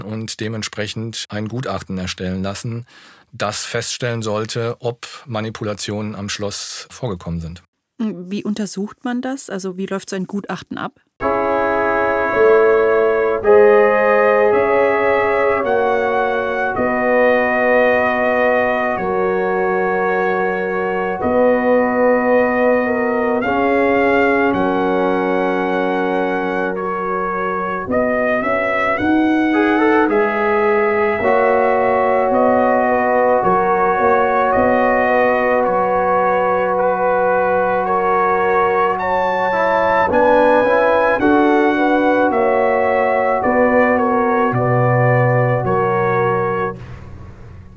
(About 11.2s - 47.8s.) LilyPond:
<<
  \new Staff \with { instrumentName = "trumpet" } { \time 4/4 \tempo 4 = 54 cis''2 dis''4 e''4 | fis''4 dis''2 cis''4~ | cis''4 dis''2 f''4 | fis''2 cis''4 dis''8 e''8 |
fis''4 e''2 dis''4 | cis''4 dis''4 cis''4 b'4 | cis''4 a''4 gis''4 fis''4 | e''4 d''8 cis''8 d''4 cis''4 | }
  \new Staff \with { instrumentName = "horn" } { \time 4/4 gis'4 cis''4 c''4 cis''4~ | cis''4 b'2 ais'4~ | ais'4 b'4. ais'8 gis'4 | ais'2. b'4~ |
b'2 cis''4. b'8 | ais'8 cis''4 b'2~ b'8 | ais'4 cis''4 b'4 a'8 b'8 | cis''4 b'8 ais'8 b'4 ais'4 | }
  \new Staff \with { instrumentName = "trombone" } { \time 4/4 e'2 gis'2 | fis'1~ | fis'2. cis'4~ | cis'2 fis'2~ |
fis'8 gis'16 a'16 gis'4 fis'2~ | fis'1~ | fis'4. e'8 d'8 e'8 fis'4~ | fis'1 | }
  \new Staff \with { instrumentName = "tuba" } { \time 4/4 cis'4 a4 gis4 cis'4 | ais4 b2 fis4~ | fis4 b2 cis'4 | fis2. b8 cis'8 |
dis'4 gis4 ais4 b4 | fis8 ais8 b4 fis2~ | fis2 b8 cis'8 d'4 | ais4 b4 b,4 fis4 | }
>>